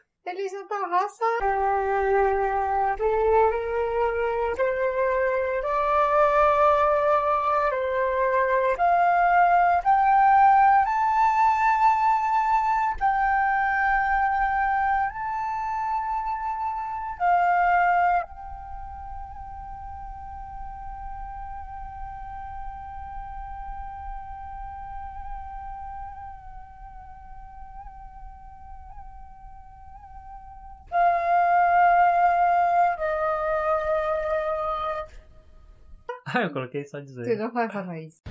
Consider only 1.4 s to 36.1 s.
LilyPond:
\new Staff \with { instrumentName = "flute" } { \time 4/4 \tempo 4 = 57 g'4. a'8 ais'4 c''4 | d''2 c''4 f''4 | g''4 a''2 g''4~ | g''4 a''2 f''4 |
g''1~ | g''1~ | g''1 | f''2 dis''2 | }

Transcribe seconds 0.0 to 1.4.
Feliz Natal, raça!